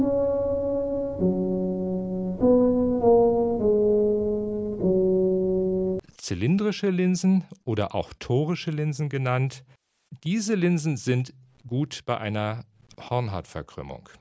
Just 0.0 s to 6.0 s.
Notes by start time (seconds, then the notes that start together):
0.00 C#4
1.19 F#3
2.41 B3
3.01 A#3
3.58 G#3
4.82 F#3